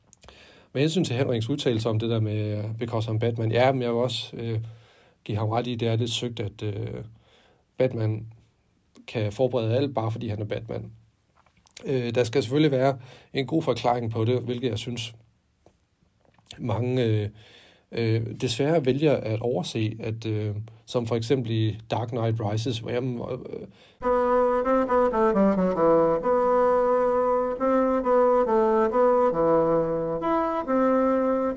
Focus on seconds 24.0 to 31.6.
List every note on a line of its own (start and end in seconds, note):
24.02 24.63 B3
24.63 24.86 C4
24.87 25.09 B3
25.12 25.33 A3
25.33 25.56 G3
25.56 25.74 F#3
25.74 26.19 E3
26.22 27.55 B3
27.59 28.03 C4
28.03 28.45 B3
28.45 28.90 A3
28.90 29.31 B3
29.31 30.20 E3
30.20 30.65 E4
30.65 31.54 C4